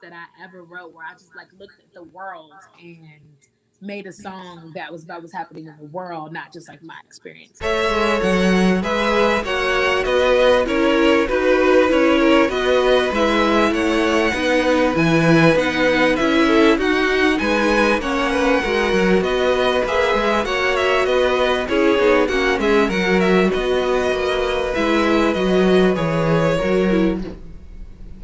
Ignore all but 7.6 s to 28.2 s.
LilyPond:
<<
  \new Staff \with { instrumentName = "violin" } { \time 4/4 \tempo 4 = 98 e''4 fis''4 e''4 fis''4 | dis''4 cis''4 b'4 cis''4 | dis''4 e''4 fis''2 | gis''4 fis''4 e''4 fis''4 |
gis''4 fis''2 dis''4 | e''4 fis''8 e''8 dis''4 cis''4 | fis''8 e''8 fis''8 e''8 dis''2 | e''4 dis''4 cis''2 | }
  \new Staff \with { instrumentName = "violin" } { \time 4/4 cis''2 b'4 cis''4 | b'4 ais'4 b'4. ais'8 | b'2 cis''4 b'4~ | b'2~ b'8 a'8 fis'4 |
b'4 cis''8 b'8 ais'4 b'4~ | b'4 cis''4 b'4 gis'4 | fis'8 gis'8 ais'4 b'2~ | b'2. ais'4 | }
  \new Staff \with { instrumentName = "viola" } { \time 4/4 a'2 gis'4 fis'4~ | fis'4 e'4 fis'4 e'4 | fis'4 e'2 dis'4 | e'4 dis'4 e'4 dis'4~ |
dis'4 cis'4 fis'2 | gis'4 fis'2 e'8 dis'8 | cis'4 fis'2. | e'4 fis'4 gis'4 fis'8 e'8 | }
  \new Staff \with { instrumentName = "cello" } { \time 4/4 a8 gis8 fis4 gis4 ais4 | b4 cis'4 dis'4 cis'4 | b4 gis4 a4 b4 | e4 b4 cis'4 dis'4 |
gis4 ais4 gis8 fis8 b4 | ais8 gis8 ais4 b4 cis'8 b8 | ais8 gis8 fis4 b4 ais4 | gis4 fis4 e4 fis4 | }
>>